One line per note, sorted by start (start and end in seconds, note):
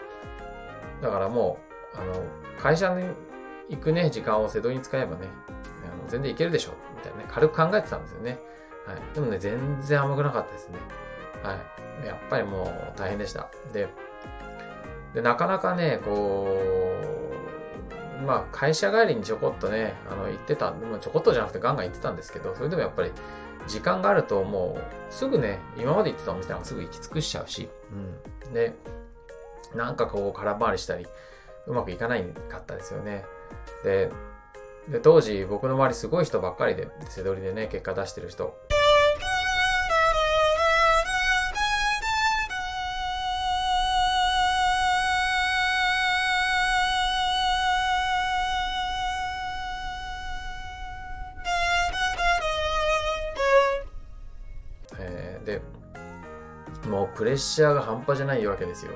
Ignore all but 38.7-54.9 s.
38.70 39.15 D5
39.21 39.89 F#5
39.89 40.12 E5
40.12 40.57 D#5
40.57 41.04 E5
41.04 41.52 F#5
41.54 42.01 G#5
42.01 42.49 A5
42.49 51.44 F#5
51.44 51.91 F5
51.92 52.15 F#5
52.17 52.40 F5
52.40 53.35 D#5
53.36 53.83 C#5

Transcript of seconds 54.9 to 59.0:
えーで、もうプレッシャーが半端じゃないわけですよ。